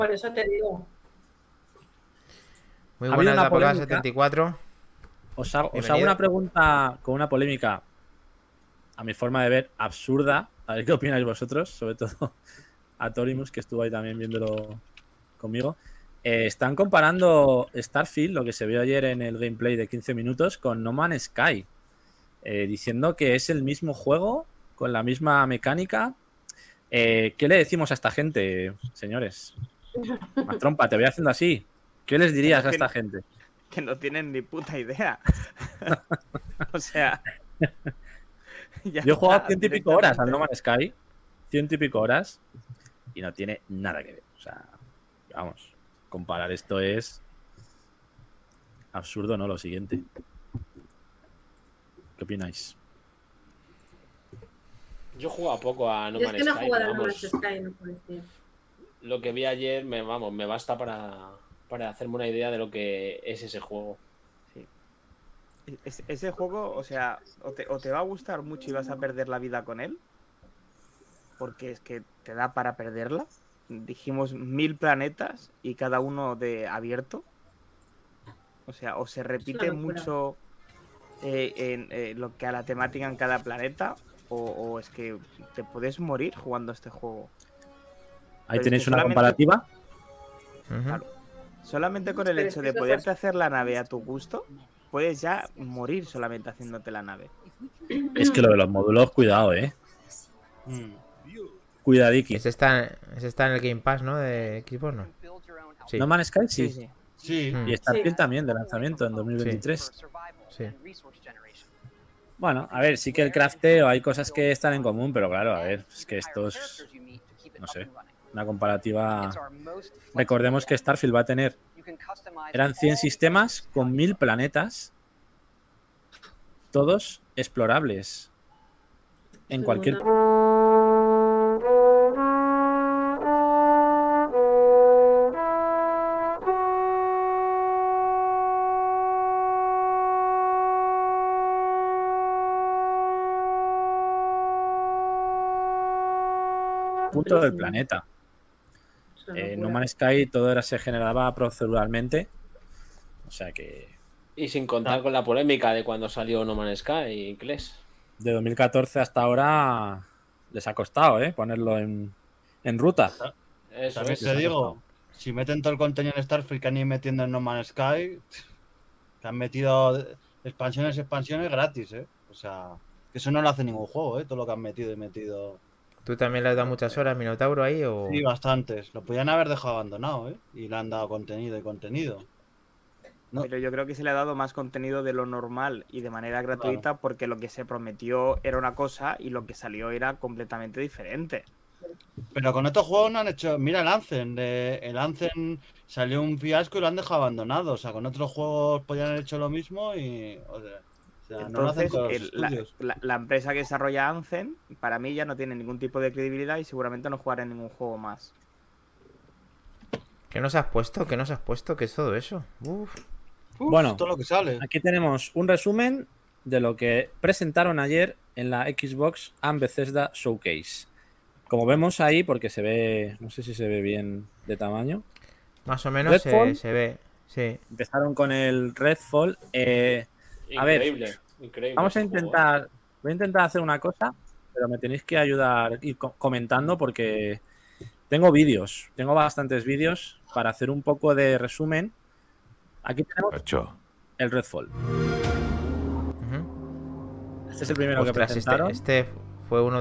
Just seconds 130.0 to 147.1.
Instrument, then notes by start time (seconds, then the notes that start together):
trombone
130.00 A3
131.60 B3
132.13 C#4
133.21 D4
134.29 B3
135.33 E4
136.45 F#4